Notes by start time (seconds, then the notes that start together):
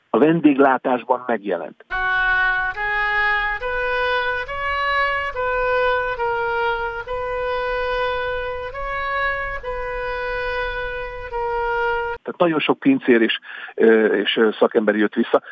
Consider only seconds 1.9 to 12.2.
1.90 F#4
2.74 G#4
3.60 B4
4.47 C#5
5.34 B4
6.17 A#4
7.06 B4
8.73 C#5
9.63 B4
11.31 A#4